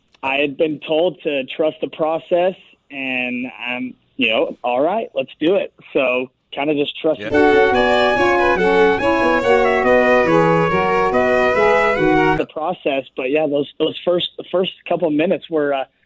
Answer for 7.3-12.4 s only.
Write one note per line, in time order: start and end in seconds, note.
7.30 7.51 D4
7.30 8.15 F#4
7.30 7.73 A4
7.30 7.74 F#5
7.53 7.71 C#4
7.71 8.14 B3
7.71 8.16 D5
7.71 8.56 G#5
8.15 8.54 C#4
8.15 8.57 F4
8.15 8.37 C#5
8.38 8.58 B4
8.54 8.96 F#3
8.54 9.00 C#4
8.54 9.00 A4
8.54 8.98 F#5
8.98 9.20 C#4
8.98 9.42 E4
8.98 9.85 C#5
8.98 9.40 G#5
9.22 9.43 B3
9.43 9.83 A#3
9.43 10.27 F#4
9.43 9.64 F#5
9.64 9.84 E5
9.83 10.24 B3
9.83 10.69 B4
9.83 10.26 D#5
10.24 10.66 E3
10.24 10.69 G#4
10.24 11.11 C#5
10.69 11.11 F#3
10.69 11.54 F#4
10.69 11.11 A#4
11.11 11.53 B3
11.11 12.15 B4
11.11 11.55 D#5
11.54 11.97 G#3
11.54 11.93 G#4
11.54 11.95 E5
11.93 12.38 D#3
11.93 12.36 F#4
11.93 12.37 F#5
12.15 12.36 A#4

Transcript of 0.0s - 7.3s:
I had been told to trust the process and I'm, you know, all right, let's do it. So kind of just trusted yeah.